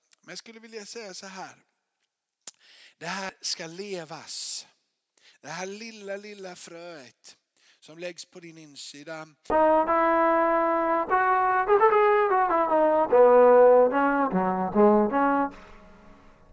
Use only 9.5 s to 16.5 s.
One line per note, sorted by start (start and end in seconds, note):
9.50 9.86 D#4
9.86 11.07 E4
11.10 11.67 F#4
11.67 11.77 G#4
11.79 11.89 A4
11.90 12.30 G#4
12.30 12.49 F#4
12.49 12.69 E4
12.69 13.09 D#4
13.11 13.90 B3
13.90 14.30 C#4
14.31 14.72 F#3
14.74 15.10 G#3
15.10 15.50 C#4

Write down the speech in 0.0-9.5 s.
Men jag skulle vilja säga så här. Det här ska levas. Det här lilla, lilla fröet som läggs på din insida